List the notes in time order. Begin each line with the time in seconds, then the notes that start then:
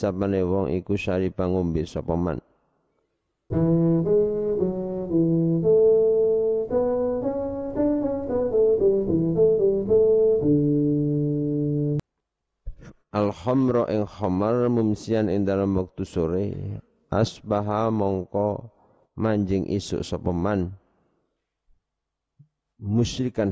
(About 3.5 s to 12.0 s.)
3.51 E3
4.04 G#3
4.59 F#3
5.10 E3
5.62 A3
6.70 B3
7.21 C#4
7.76 D4
8.01 C#4
8.29 B3
8.51 A3
8.79 G3
9.08 E3
9.35 A3
9.58 G3
9.87 A3
10.41 D3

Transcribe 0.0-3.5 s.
sapane wong iku syariba ngombe sapa man